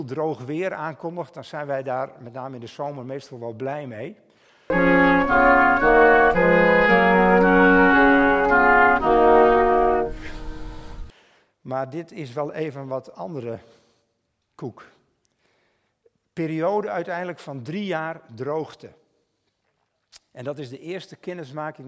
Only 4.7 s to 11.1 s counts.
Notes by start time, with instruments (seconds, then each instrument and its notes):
4.70 bassoon F3, clarinet C#4, oboe G#4, flute C#5
5.25 bassoon C#3, clarinet B3, oboe F4
5.80 bassoon D#3, clarinet A#3, oboe F#4
6.33 bassoon F3, clarinet G#3, oboe G#4, flute B4
6.87 bassoon F#3, clarinet A#3, flute A#4
7.14 clarinet B3
7.40 clarinet C#4, oboe F#4
7.92 bassoon C#3, flute G#4
8.49 clarinet B3, oboe F4
8.99 bassoon D#3, clarinet A#3, oboe D#4, flute F#4